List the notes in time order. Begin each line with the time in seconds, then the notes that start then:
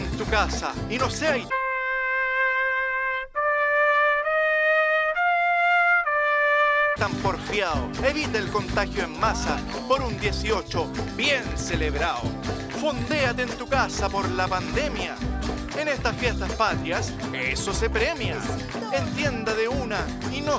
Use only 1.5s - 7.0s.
1.50 C5
3.34 D5
4.23 D#5
5.15 F5
6.05 D5